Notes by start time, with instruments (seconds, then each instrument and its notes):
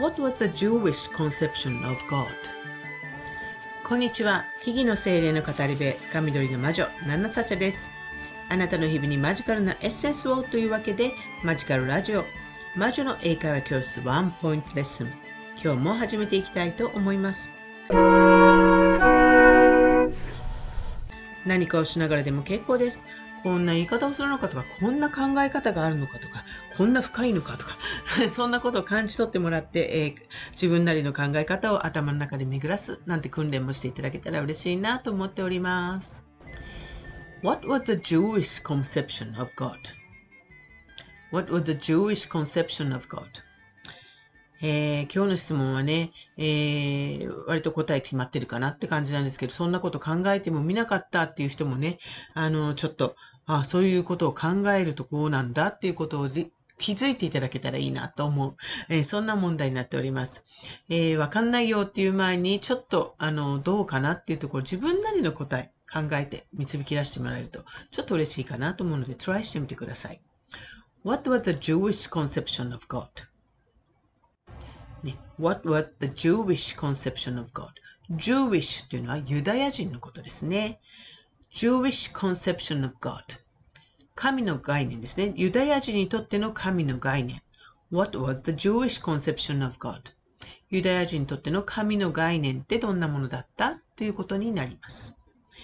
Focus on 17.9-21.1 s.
17.90 bassoon F#3, clarinet E4, oboe A#4, flute C#5
18.98 bassoon B2, clarinet D#4, oboe F#4, flute B4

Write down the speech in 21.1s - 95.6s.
何かをしながらでも結構です。こんな言い方をするのかとか、こんな考え方があるのかとか、こんな深いのかとか、そんなことを感じ取ってもらって、えー、自分なりの考え方を頭の中で巡らすなんて訓練もしていただけたら嬉しいなと思っております。What was the Jewish conception of God?What was the Jewish conception of God? えー、今日の質問はね、えー、割と答え決まってるかなって感じなんですけど、そんなこと考えても見なかったっていう人もね、あの、ちょっと、あそういうことを考えるとこうなんだっていうことを気づいていただけたらいいなと思う。えー、そんな問題になっております。えー、わかんないよっていう前に、ちょっと、あの、どうかなっていうところ、自分なりの答え考えて導き出してもらえると、ちょっと嬉しいかなと思うので、トライしてみてください。What was the Jewish conception of God? ね、What was the Jewish conception of God? Jewish というのはユダヤ人のことですね。Jewish conception of God 神の概念ですね。ユダヤ人にとっての神の概念。What was the Jewish conception of God? ユダヤ人にとっての神の概念ってどんなものだったということになります。